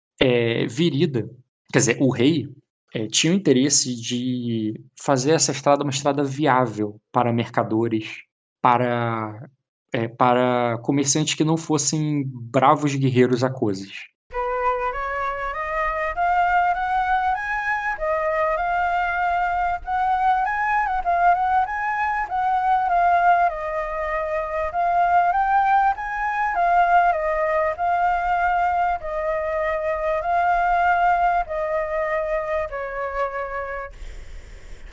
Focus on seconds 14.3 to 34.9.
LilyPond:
\new Staff \with { instrumentName = "flute" } { \time 4/4 \tempo 4 = 98 b'4 cis''4 dis''4 f''4 | fis''4 gis''4 dis''4 f''4~ | f''4 fis''4 gis''8. fis''16 f''8 fis''8 | gis''4 fis''4 f''4 dis''4~ |
dis''4 f''4 g''4 gis''4 | f''4 dis''4 f''2 | dis''2 f''2 | dis''2 cis''2 | }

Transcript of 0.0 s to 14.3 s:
É Virida, quer dizer, o rei é, tinha o interesse de fazer essa estrada uma estrada viável para mercadores, para, é, para comerciantes que não fossem bravos guerreiros aquoses,